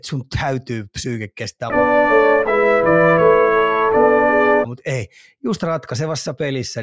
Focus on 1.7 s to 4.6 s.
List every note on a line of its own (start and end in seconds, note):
1.70 2.09 B3
1.70 2.43 D4
1.70 2.44 D5
1.70 2.08 D5
2.08 2.45 A3
2.08 2.45 C#5
2.45 2.82 G#3
2.45 3.92 E4
2.45 3.52 B4
2.45 2.83 E5
2.83 3.18 E3
2.83 3.17 D5
3.17 3.91 A3
3.17 3.90 C#5
3.52 4.25 A4
3.92 4.65 B3
3.92 4.65 D4
3.92 4.65 D5
4.28 4.64 G#4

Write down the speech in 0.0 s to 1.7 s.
sun täytyy psyyke kestää,